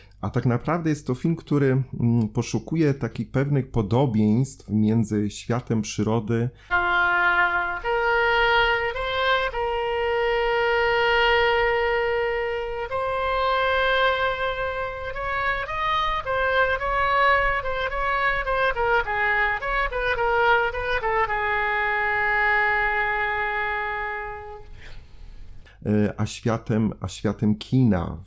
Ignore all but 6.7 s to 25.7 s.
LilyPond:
\new Staff \with { instrumentName = "oboe" } { \time 4/4 \tempo 4 = 107 f'2 ais'2 | c''4 ais'2.~ | ais'2. c''4~ | c''2. cis''4 |
dis''4 c''4 cis''4. c''8 | cis''4 c''8 ais'8 gis'4 cis''8 b'8 | ais'4 b'8 a'8 gis'2~ | gis'1 | }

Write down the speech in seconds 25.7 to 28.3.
e, a światem, a światem kina.